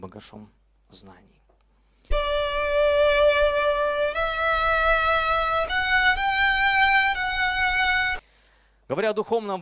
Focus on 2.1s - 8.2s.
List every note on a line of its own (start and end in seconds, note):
2.11 4.14 D5
4.14 5.66 E5
5.69 6.16 F#5
6.16 7.14 G5
7.14 8.16 F#5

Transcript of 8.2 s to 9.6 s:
Говоря о духовном